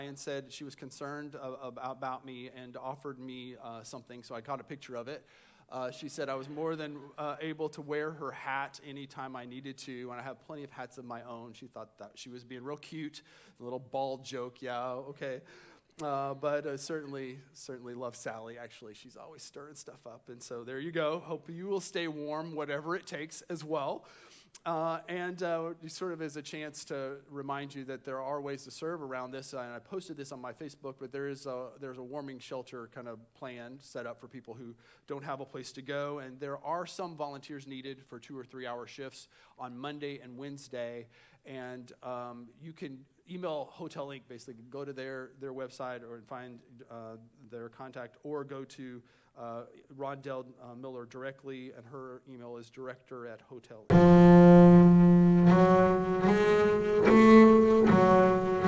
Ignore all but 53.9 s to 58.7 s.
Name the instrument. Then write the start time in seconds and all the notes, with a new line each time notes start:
double bass
53.90 F3
55.50 F#3
56.27 G#3
57.08 A3
57.90 F#3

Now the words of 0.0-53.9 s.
and said she was concerned about me and offered me something, so I got a picture of it. Uh, she said I was more than uh, able to wear her hat anytime I needed to, and I have plenty of hats of my own. She thought that she was being real cute, a little bald joke. Yeah, okay. Uh, but uh, certainly, certainly love Sally. Actually, she's always stirring stuff up. And so there you go. Hope you will stay warm, whatever it takes, as well. Uh, and uh, sort of as a chance to remind you that there are ways to serve around this. And I posted this on my Facebook, but there is a, there's a warming shelter kind of plan set up for people who don't have a place to go. And there are some volunteers needed for two or three hour shifts on Monday and Wednesday. And um, you can email Hotel Inc. Basically, go to their, their website or find uh, their contact, or go to uh, Rondell uh, Miller directly, and her email is director at